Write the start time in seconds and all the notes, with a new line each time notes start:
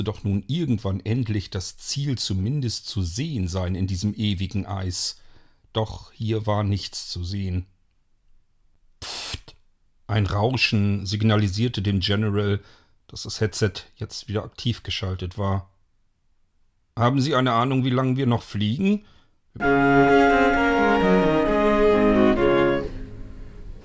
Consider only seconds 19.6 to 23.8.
19.60 C#3 C#4 G#4 F5
20.09 C#4
20.30 C4
20.54 A#3 A#4
20.77 G#3
21.01 F#3 D#5
21.23 D#3
21.45 G#3 G#4
21.90 G#2 C4
22.15 F#4
22.36 C#3 G#3 F4 C#5